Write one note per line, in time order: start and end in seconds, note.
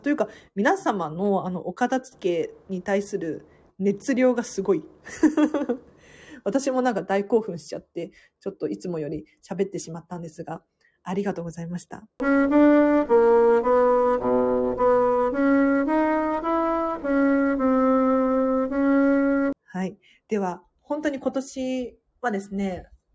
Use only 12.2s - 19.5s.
12.20 12.48 C#4
12.49 13.05 D4
13.08 13.62 A#3
13.62 14.18 B3
14.19 14.75 B2
14.76 15.31 B3
15.31 15.86 C#4
15.86 16.42 D#4
16.42 16.98 E4
17.02 17.57 C#4
17.57 18.69 C4
18.69 19.53 C#4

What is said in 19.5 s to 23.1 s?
はい。では、本当に今年はですね、